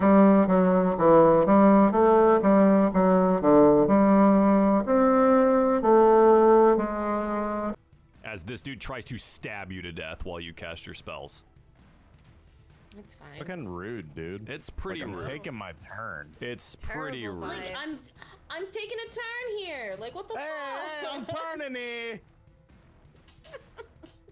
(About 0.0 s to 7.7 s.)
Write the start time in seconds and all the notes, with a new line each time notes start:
0.00 G3
0.47 F#3
0.98 E3
1.46 G3
1.91 A3
2.42 G3
2.93 F#3
3.41 D3
3.87 G3
4.85 C4
5.82 A3
6.77 G#3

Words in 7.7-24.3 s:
as this dude tries to stab you to death while you cast your spells. It's fine. Fucking rude, dude. It's pretty Like, I'm rude. taking my turn. It's pretty Terrible rude. Like I'm, I'm taking a turn here. Like what the Hey, fuck? I'm turning it.